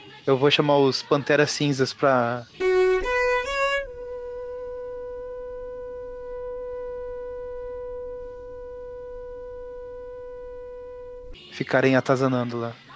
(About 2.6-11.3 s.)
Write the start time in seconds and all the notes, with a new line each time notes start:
2.60 F#4
3.04 B4
3.45 C#5
3.85 B4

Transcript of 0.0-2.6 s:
eu vou chamar os Panteras Cinzas pra